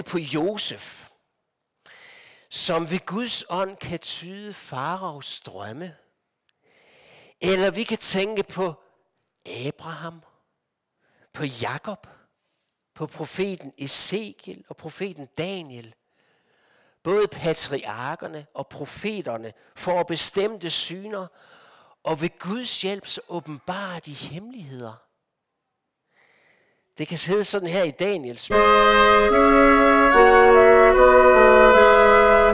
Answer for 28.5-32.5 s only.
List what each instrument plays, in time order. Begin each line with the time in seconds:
28.50 bassoon G#3, clarinet G#4, oboe C5, flute D#5
29.29 bassoon C#4, oboe C#5, flute E5
30.11 bassoon A#3, clarinet F#4, flute F#5
30.54 flute E5
30.92 bassoon B3, oboe B4, flute D#5
31.33 bassoon A3
31.72 bassoon G#3, clarinet G#4, flute E5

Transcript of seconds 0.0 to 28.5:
på Josef, som ved Guds ånd kan tyde faraos drømme. Eller vi kan tænke på Abraham, på Jakob, på profeten Ezekiel og profeten Daniel. Både patriarkerne og profeterne får bestemte syner, og ved Guds hjælp så åbenbarer de hemmeligheder. Det kan sidde sådan her i Daniels